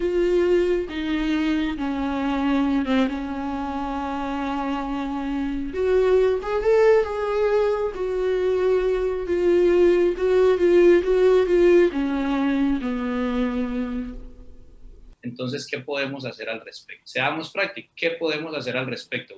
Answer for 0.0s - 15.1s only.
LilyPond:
\new Staff \with { instrumentName = "viola" } { \time 4/4 \tempo 4 = 136 f'2 dis'2 | cis'2~ cis'8 c'8 cis'4~ | cis'1~ | cis'4 fis'4. gis'8 a'4 |
gis'2 fis'2~ | fis'4 f'2 fis'4 | f'4 fis'4 f'4 cis'4~ | cis'4 b2. | }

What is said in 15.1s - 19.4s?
Entonces, ¿qué podemos hacer al respecto? Seamos prácticos. ¿Qué podemos hacer al respecto?